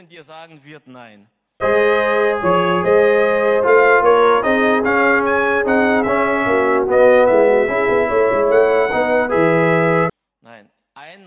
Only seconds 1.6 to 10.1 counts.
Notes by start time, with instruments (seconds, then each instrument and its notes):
1.60 tuba G#3, trombone G#4, horn C5, trumpet D#5
2.41 tuba F3, horn C#5, trumpet C#5
2.83 tuba G#3, horn C5, trumpet D#5
3.62 tuba A3, trombone F4, trumpet F5
4.00 tuba A#3, horn A#4, trumpet C#5
4.42 tuba C4, trombone D#4, horn G#4, trumpet D#5
4.84 trombone C#4, tuba C#4, trumpet F5
5.25 trumpet G#5
5.64 tuba C4, trombone D#4, trumpet F#5
6.02 tuba C#4, trombone C#4, trumpet E5
6.46 tuba A#3, horn F#4
6.87 trombone B3, tuba B3, trumpet D#5
7.26 tuba G#3, horn E4, trumpet E5
7.48 horn F#4
7.67 tuba C#4, trombone E4, horn G#4
7.88 tuba B3
8.07 tuba A3, horn C#5
8.31 tuba G#3
8.49 tuba A3, trumpet F#5
8.91 tuba B3, trombone D#4, horn B4
9.29 tuba E3, trombone G#4, trumpet E5